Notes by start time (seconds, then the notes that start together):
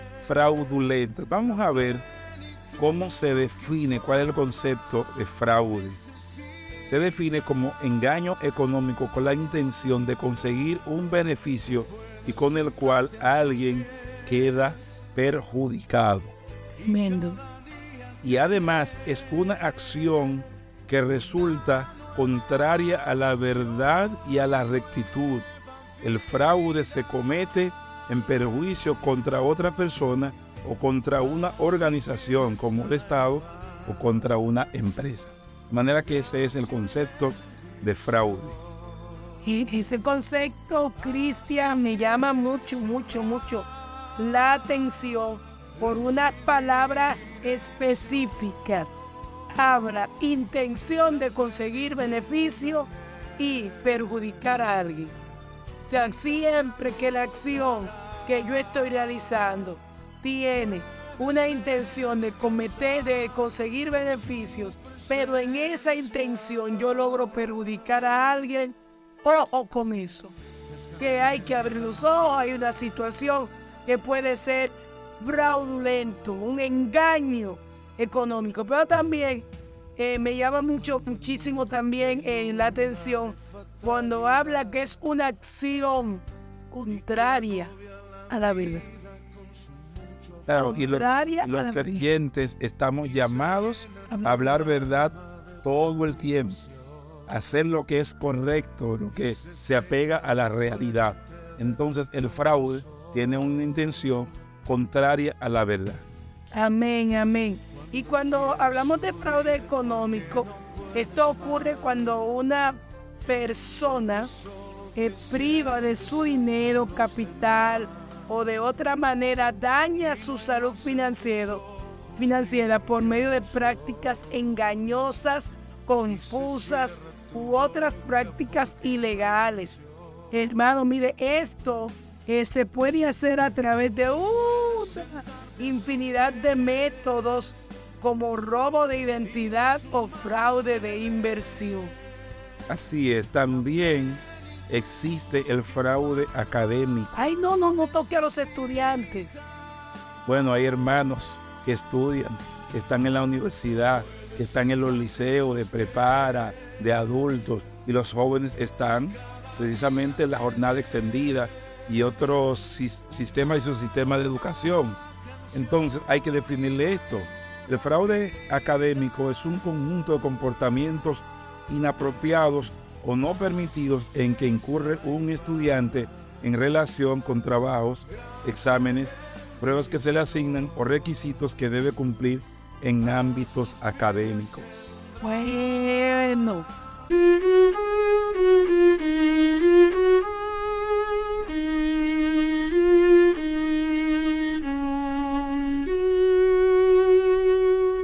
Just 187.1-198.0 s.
187.10 F4
187.41 F#4
187.73 G#4
188.34 F#4
188.67 F4
188.99 D#4
189.60 F4
189.92 F#4
190.21 G#4
191.48 D#4
192.71 F4
193.36 D#4
194.62 C#4
195.87 F#4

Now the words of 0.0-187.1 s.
fraudulentas. Vamos a ver cómo se define, cuál es el concepto de fraude. Se define como engaño económico con la intención de conseguir un beneficio y con el cual alguien queda perjudicado. Tremendo. Y además es una acción que resulta contraria a la verdad y a la rectitud. El fraude se comete en perjuicio contra otra persona o contra una organización como el Estado o contra una empresa. De manera que ese es el concepto de fraude. Y ese concepto, Cristian, me llama mucho, mucho, mucho la atención por unas palabras específicas. Habla intención de conseguir beneficio y perjudicar a alguien. O sea, siempre que la acción que yo estoy realizando tiene una intención de cometer, de conseguir beneficios, pero en esa intención yo logro perjudicar a alguien, ojo con eso. Que hay que abrir los ojos, hay una situación que puede ser fraudulento, un engaño económico, pero también eh, me llama mucho, muchísimo también eh, la atención cuando habla que es una acción contraria a la verdad. Claro, y los, y creyentes estamos llamados a hablar verdad todo el tiempo, hacer lo que es correcto, lo que se apega a la realidad. Entonces el fraude tiene una intención contraria a la verdad. Amén, amén. Y cuando hablamos de fraude económico, esto ocurre cuando una persona eh, priva de su dinero, capital o de otra manera daña su salud financiero, financiera por medio de prácticas engañosas, confusas u otras prácticas ilegales. Hermano, mire, esto eh, se puede hacer a través de una infinidad de métodos como robo de identidad o fraude de inversión. Así es, también existe el fraude académico. Ay, no, no, no toque a los estudiantes. Bueno, hay hermanos que estudian, que están en la universidad, que están en los liceos de prepara, de adultos, y los jóvenes están precisamente en la jornada extendida y otros sis- sistemas y subsistemas de educación. Entonces hay que definirle esto. El fraude académico es un conjunto de comportamientos inapropiados o no permitidos en que incurre un estudiante en relación con trabajos, exámenes, pruebas que se le asignan o requisitos que debe cumplir en ámbitos académicos. Bueno,